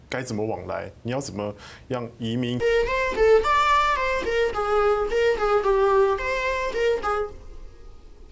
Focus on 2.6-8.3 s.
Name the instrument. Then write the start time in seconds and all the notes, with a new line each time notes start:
viola
2.60 A#4
2.87 C5
3.16 A4
3.43 D5
3.96 C5
4.25 A#4
4.53 G#4
5.10 A#4
5.37 G#4
5.63 G4
6.18 C5
6.74 A#4
7.02 G#4